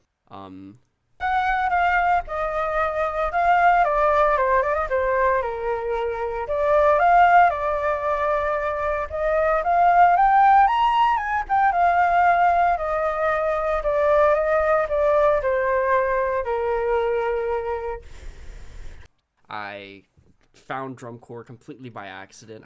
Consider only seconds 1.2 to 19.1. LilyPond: \new Staff \with { instrumentName = "flute" } { \time 4/4 \tempo 4 = 114 fis''4 f''4 dis''2 | f''4 d''4 c''8 d''16 dis''16 c''4 | ais'2 d''4 f''4 | d''2. dis''4 |
f''4 g''4 ais''4 gis''8 g''8 | f''2 dis''2 | d''4 dis''4 d''4 c''4~ | c''4 ais'2. | }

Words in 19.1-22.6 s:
I found drum corps completely by accident.